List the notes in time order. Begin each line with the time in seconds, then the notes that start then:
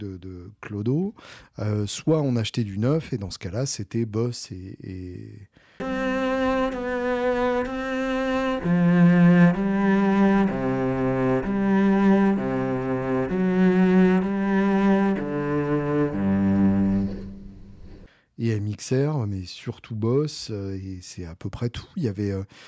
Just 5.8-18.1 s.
5.80 C4
6.72 B3
7.65 C4
8.63 F3
9.54 G3
10.49 C3
11.43 G3
12.37 C3
13.29 F#3
14.22 G3
15.19 D3
16.13 G2